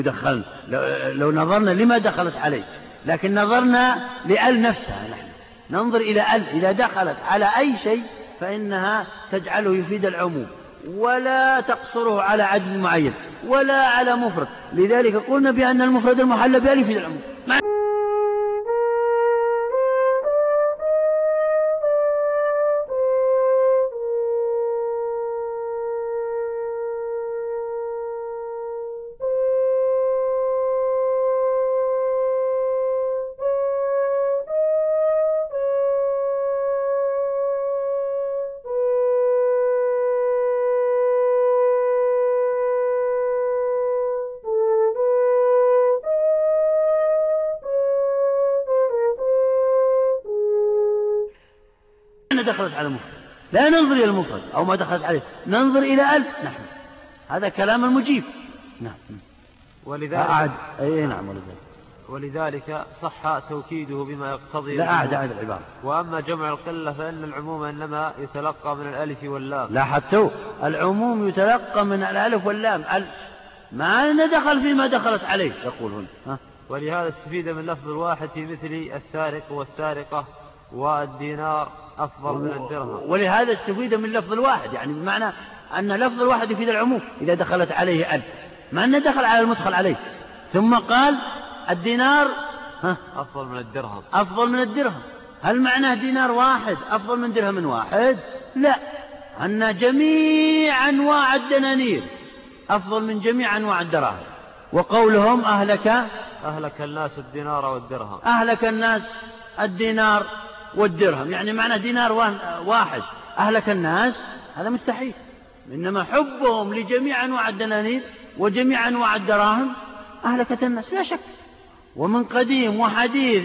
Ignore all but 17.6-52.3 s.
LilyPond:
\new Staff \with { instrumentName = "horn" } { \time 4/4 \tempo 4 = 57 gis'4 ais'4 c''8 d''8 dis''4 | d''4 c''4 ais'2~ | ais'2. c''4~ | c''2. cis''4 |
dis''4 cis''2. | b'1~ | b'4. a'8 b'4 dis''4~ | dis''8 cis''4 c''16 ais'16 c''4 gis'4 | }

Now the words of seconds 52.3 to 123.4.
أنها دخلت على المفرد لا ننظر إلى المفرد أو ما دخلت عليه. ننظر إلى ألف. نحن هذا كلام المجيب. نعم. ولذلك أعد. أي نعم ولذلك. ولذلك صح توكيده بما يقتضي لا أعد أعد العبارة. وأما جمع القلة فإن العموم إنما يتلقى من الألف واللام. لاحظتوا؟ العموم يتلقى من الألف واللام. ما دخل فيما دخلت عليه يقول هنا. ولهذا استفيد من لفظ الواحد في مثل السارق والسارقة والدينار أفضل من الدرهم. ولهذا استفيد من لفظ الواحد يعني بمعنى أن لفظ الواحد يفيد العموم إذا دخلت عليه ألف. ما أنه دخل على المدخل عليه. ثم قال الدينار ها؟ أفضل من الدرهم. أفضل من الدرهم. هل معناه دينار واحد أفضل من درهم واحد؟ لا. أن جميع أنواع الدنانير أفضل من جميع أنواع الدراهم. وقولهم أهلك أهلك الناس الدينار والدرهم. أهلك الناس الدينار والدرهم. يعني معنى دينار واحد. أهلك الناس هذا مستحيل. إنما حبهم لجميع أنواع الدنانير وجميع أنواع الدراهم أهلكت الناس. لا شك. ومن قديم وحديث